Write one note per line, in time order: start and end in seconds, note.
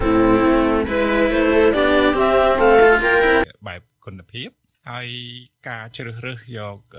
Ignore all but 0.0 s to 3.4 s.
0.00 0.43 A2
0.00 0.86 C4
0.00 0.84 E4
0.00 0.86 A4
0.43 0.86 A3
0.84 1.30 G#3
0.84 1.72 E4
0.84 1.49 B4
0.84 1.30 B4
1.30 1.73 A3
1.30 1.72 C5
1.52 1.72 A4
1.72 2.13 B3
1.72 2.13 D4
1.72 2.58 G4
1.72 2.15 D5
2.13 2.78 C4
2.13 2.57 C4
2.13 2.58 E5
2.58 3.01 A3
2.58 3.01 A4
2.58 3.01 F5
2.81 3.21 F4
3.01 3.23 A#3
3.01 3.44 A#4
3.01 3.44 G5
3.21 3.44 C4
3.21 3.43 E4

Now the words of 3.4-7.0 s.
បែបគុណភាពហើយការជ្រើសរើសយក